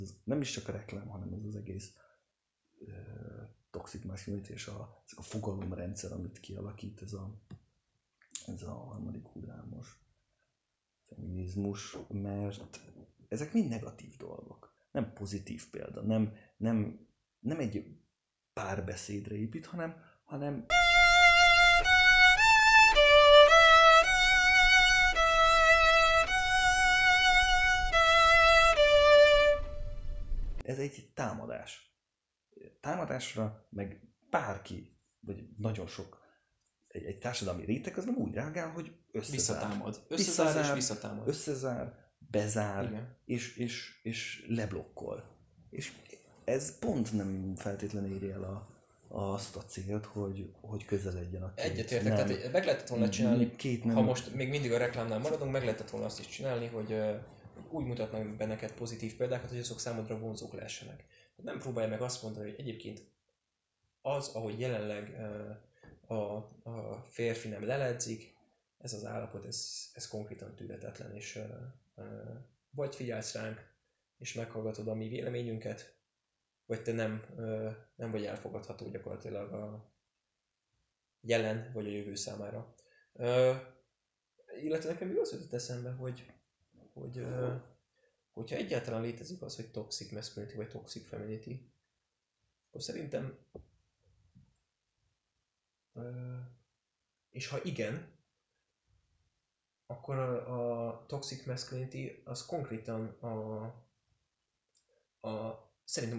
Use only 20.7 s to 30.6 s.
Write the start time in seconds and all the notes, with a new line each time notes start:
20.70 F5
21.84 F#5
22.37 A5
22.95 D5
23.48 E5
24.03 F#5
25.15 E5
26.27 F#5
27.92 E5
28.76 D5